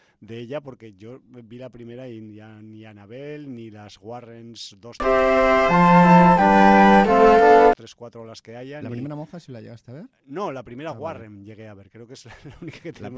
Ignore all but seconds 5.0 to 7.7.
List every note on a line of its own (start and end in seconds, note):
5.00 5.68 C4
5.00 5.70 G4
5.00 6.39 C5
5.00 5.69 E5
5.68 6.37 F3
5.68 6.03 F4
5.68 6.37 A5
6.03 6.37 E4
6.37 7.05 G3
6.37 7.06 D4
6.37 7.05 B4
6.37 7.05 G5
7.05 7.39 A3
7.05 7.40 C4
7.05 7.73 A4
7.05 7.73 F5
7.39 7.73 B3
7.39 7.73 D4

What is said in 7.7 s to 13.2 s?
3, 4 las que haya. ¿La primera monja si la llegaste a ver? No, la primera ah, Warren llegué a ver, creo que es la única que tenemos.